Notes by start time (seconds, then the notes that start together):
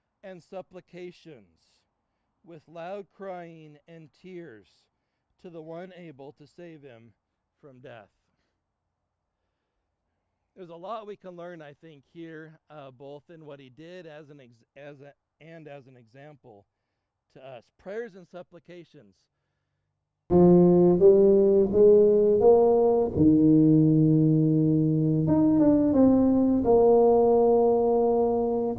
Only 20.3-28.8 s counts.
20.30 F3
20.99 G3
21.71 G#3
22.40 A#3
23.16 D#3
25.27 D#4
25.59 D4
25.93 C4
26.64 A#3